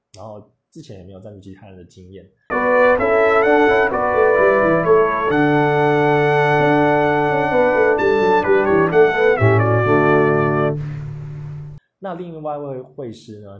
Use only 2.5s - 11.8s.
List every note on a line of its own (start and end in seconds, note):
2.50 2.97 B3
2.50 2.97 F#4
2.50 2.99 B4
2.50 2.97 D5
2.98 3.44 C#4
2.98 3.45 E4
2.98 3.90 A4
2.98 3.42 E5
3.42 3.67 D4
3.42 3.88 F#5
3.67 3.91 C#4
3.67 3.90 E4
3.90 4.14 B3
3.90 4.34 F#4
3.90 4.83 B4
3.90 4.84 D5
4.14 4.37 A3
4.34 4.62 G3
4.34 5.27 E4
4.62 4.84 E3
4.84 5.30 A3
4.84 7.51 A4
4.84 5.30 C#5
5.28 6.57 D3
5.28 9.12 D4
5.28 7.97 F#5
6.59 7.28 D4
7.28 7.51 C#4
7.51 7.74 B3
7.51 7.97 B4
7.75 7.98 A3
7.97 8.19 G3
7.97 8.44 A4
7.97 8.43 A5
8.19 8.43 F#3
8.43 8.68 G3
8.43 8.91 G4
8.43 8.65 B4
8.65 8.91 E3
8.65 8.88 C#5
8.91 9.38 A3
8.91 9.38 A4
8.91 9.37 F#5
9.15 9.38 B3
9.37 9.85 A2
9.37 9.84 C#4
9.37 9.60 G4
9.37 9.59 E5
9.59 10.76 F#4
9.59 10.75 D5
9.84 10.78 D3
9.84 10.77 A3